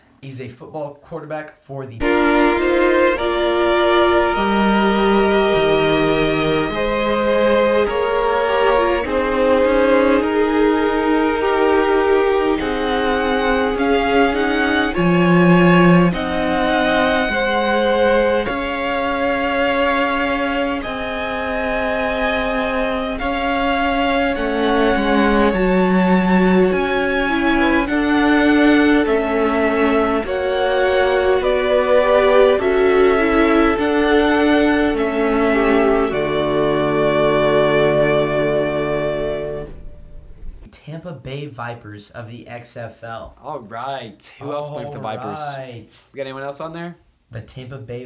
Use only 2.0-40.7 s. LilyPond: <<
  \new Staff \with { instrumentName = "violin" } { \time 4/4 \tempo 4 = 51 ais'8 c''8 d''4 dis''2~ | dis''4 cis''4 c''4 ais'4~ | ais'4 fis''4 f''8 fis''8 gis''4 | fis''2 f''2 |
gis''2 f''4 fis''4 | a''4 gis''4 fis''4 e''4 | fis''4 d''4 e''4 fis''4 | e''4 d''2. | }
  \new Staff \with { instrumentName = "violin" } { \time 4/4 f'4 ais'2. | c''4 ais'4 gis'2 | g'4 gis'2 cis''4 | dis''4 c''4 cis''2 |
dis''2 cis''2~ | cis''4.~ cis''16 b'16 a'2 | cis''4 b'4 a'2~ | a'8 g'8 fis'2. | }
  \new Staff \with { instrumentName = "viola" } { \time 4/4 d'8 dis'8 f'4 g'2 | gis'4. g'16 f'16 dis'2~ | dis'2 cis'8 dis'8 f'4 | dis'4 gis'2.~ |
gis'2. cis'4 | fis'4. e'8 d'4 cis'4 | fis'4. g'8 fis'8 e'8 d'4 | cis'4 a2. | }
  \new Staff \with { instrumentName = "cello" } { \time 4/4 ais2 g4 dis4 | gis4 ais4 c'8 cis'8 dis'4~ | dis'4 c'4 cis'4 f4 | c'4 gis4 cis'2 |
c'2 cis'4 a8 gis8 | fis4 cis'4 d'4 a4 | ais4 b4 cis'4 d'4 | a4 d2. | }
>>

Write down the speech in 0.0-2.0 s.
He's a football quarterback for the